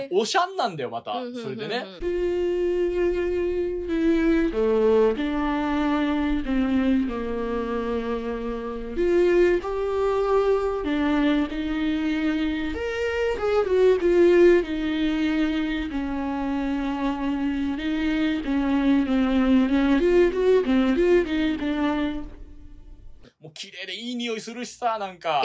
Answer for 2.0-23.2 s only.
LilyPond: \new Staff \with { instrumentName = "viola" } { \time 4/4 \tempo 4 = 95 f'2. e'4 | a4 d'2 c'4 | ais2. f'4 | g'2 d'4 dis'4~ |
dis'4 ais'4 gis'8 fis'8 f'4 | dis'2 cis'2~ | cis'4 dis'4 cis'4 c'4 | cis'8 f'8 fis'8 c'8 f'8 dis'8 d'4 | }